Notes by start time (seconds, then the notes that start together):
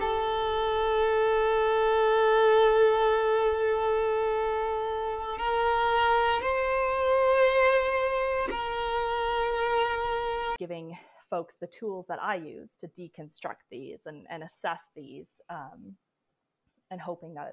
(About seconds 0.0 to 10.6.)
0.00 A4
5.38 A#4
6.41 C5
8.50 A#4